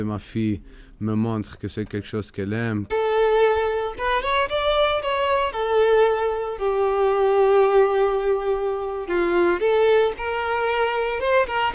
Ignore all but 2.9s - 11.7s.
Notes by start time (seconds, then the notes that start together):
2.90 A4
3.98 B4
4.22 C#5
4.49 D5
5.02 C#5
5.52 A4
6.58 G4
9.07 F4
9.60 A4
10.17 A#4
11.19 C5
11.46 A#4